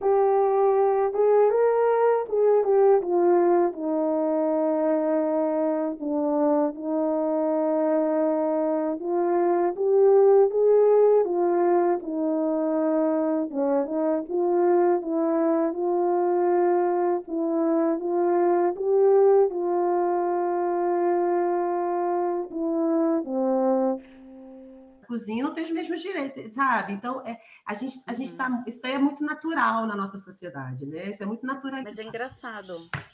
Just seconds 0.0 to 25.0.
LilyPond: \new Staff \with { instrumentName = "horn" } { \time 4/4 \tempo 4 = 80 g'4. gis'8 ais'4 gis'8 g'8 | f'4 dis'2. | d'4 dis'2. | f'4 g'4 gis'4 f'4 |
dis'2 cis'8 dis'8 f'4 | e'4 f'2 e'4 | f'4 g'4 f'2~ | f'2 e'4 c'4 | }